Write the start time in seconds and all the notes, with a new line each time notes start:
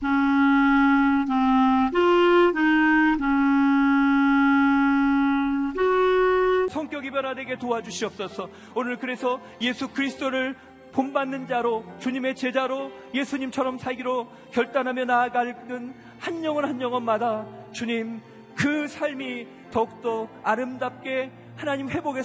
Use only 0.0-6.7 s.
0.01 C#4
1.27 C4
1.91 F4
2.53 D#4
3.18 C#4
5.74 F#4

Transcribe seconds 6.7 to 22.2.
성격이 변화되게 도와주시옵소서. 오늘 그래서 예수 그리스도를 본받는 자로 주님의 제자로 예수님처럼 살기로 결단하며 나아가는 한 영혼 한 영혼마다 주님 그 삶이 더욱더 아름답게 하나님 회복의